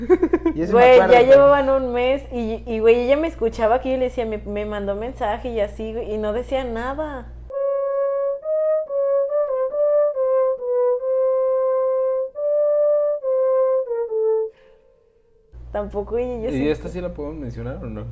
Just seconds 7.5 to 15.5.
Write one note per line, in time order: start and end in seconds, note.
7.50 8.38 C#5
8.42 8.85 D#5
8.86 9.28 C#5
9.28 9.48 D5
9.48 9.70 C5
9.70 10.14 D5
10.14 10.58 C5
10.58 10.99 B4
10.99 12.31 C5
12.34 13.21 D5
13.21 13.86 C5
13.86 14.08 A#4
14.08 14.52 A4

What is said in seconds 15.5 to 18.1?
Tampoco ella, yo ¿Y esta sí la podemos mencionar o no?